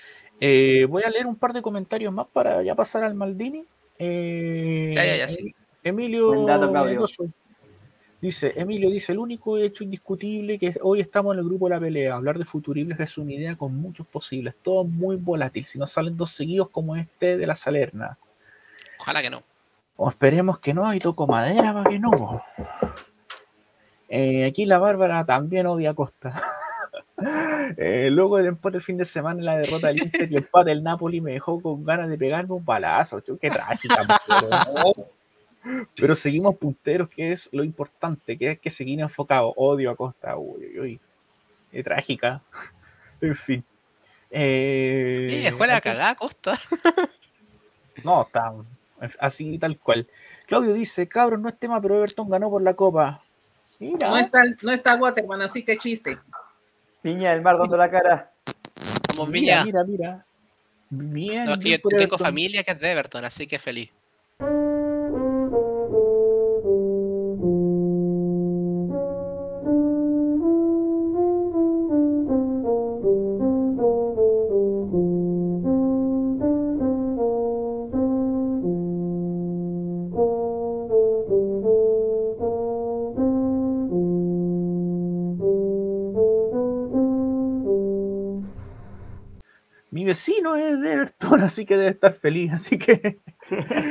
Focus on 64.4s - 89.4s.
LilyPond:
\new Staff \with { instrumentName = "tuba" } { \time 4/4 \tempo 4 = 80 d'4 c'8 ais8 a4 g4 | f2 cis'4 d'4 | e'4 f'8 e'8 d'8 c'8 ais8 g8 | c'8 ais8 a8 g8 f4 c'4 |
d'8 c'8 ais4 c'4 f4~ | f4 ais4 a8 g8 a4 | ais4 c'4 f2 | g4 a8 b8 c'4 g4 | }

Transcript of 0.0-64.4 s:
Eh, voy a leer un par de comentarios más para ya pasar al Maldini. Eh, Ya, ya, ya, sí. Emilio Claudio. Mendoza dice, Emilio dice, el único hecho indiscutible que hoy estamos en el grupo de la pelea. Hablar de futuribles es una idea con muchos posibles, todo muy volátil. Si nos salen dos seguidos como este de la Salerna. Ojalá que no. O esperemos que no, y toco madera para que no. Eh, aquí la Bárbara también odia a Costa. Eh, luego del empate el fin de semana, la derrota del Inter y el empate del Napoli me dejó con ganas de pegarme un balazo. Qué trágica. pero, pero seguimos punteros, que es lo importante, que es que seguir enfocados. Odio a Costa. Uy, uy, uy. Qué trágica. En fin. Eh, Eh, juega la cagada, Costa. no, está así tal cual. Claudio dice, cabros, no es tema, pero Everton ganó por la copa. Mira, No está, no está Waterman, así que chiste. Piña del mar dando la cara. Como mira, Viña. mira, mira. Bien, No, es que yo tengo Everton. familia que es de Everton, así que feliz.